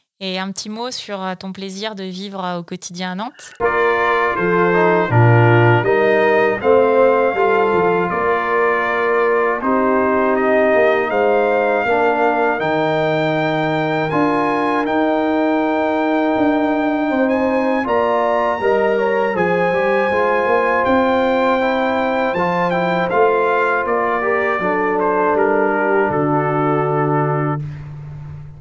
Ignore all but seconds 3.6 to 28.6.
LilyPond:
<<
  \new Staff \with { instrumentName = "trumpet" } { \time 4/4 \tempo 4 = 80 d''4 c''4 ais'4 dis''4 | f''2 d''2 | c''4 dis''4 f''2 | g''2 gis''4 g''4~ |
g''2~ g''16 gis''8. ais''4~ | ais''4 gis''2 g''4~ | g''4 a''8 g''8 f''4 d''4~ | d''8 c''8 ais'4 a'2 | }
  \new Staff \with { instrumentName = "horn" } { \time 4/4 ais'4 a'4 f'4 ais'4 | c''4 a'4 ais'2 | g'2 c''4 ais'4~ | ais'1~ |
ais'2 c''4 d''4 | dis''8 cis''8 c''2.~ | c''2.~ c''8 ais'8 | a'4. g'8 fis'2 | }
  \new Staff \with { instrumentName = "trombone" } { \time 4/4 f'4. dis'8 d'4 dis'4 | c'4 f'2. | dis'2. d'4 | dis'2 f'4 dis'4~ |
dis'2. f'4 | ais'4 gis'8 g'8 f'2 | e'4 f'8 e'8 f'4. g'8 | d'1 | }
  \new Staff \with { instrumentName = "tuba" } { \time 4/4 ais4 f4 ais,4 g4 | a4 g8 f8 ais2 | c'4. ais8 gis4 ais4 | dis2 d'4 dis'4~ |
dis'4 d'4 c'4 ais4 | g4 f8 g8 gis8 ais8 c'4~ | c'4 f4 a4 ais4 | fis4 g4 d2 | }
>>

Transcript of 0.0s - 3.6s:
Et un petit mot sur euh, ton plaisir de vivre euh, au quotidien à Nantes?